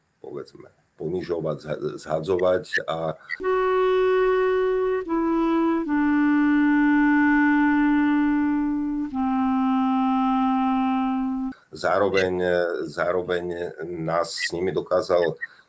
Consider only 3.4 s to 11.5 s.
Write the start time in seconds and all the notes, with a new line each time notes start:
3.40 F#4
5.05 E4
5.85 D4
9.11 C4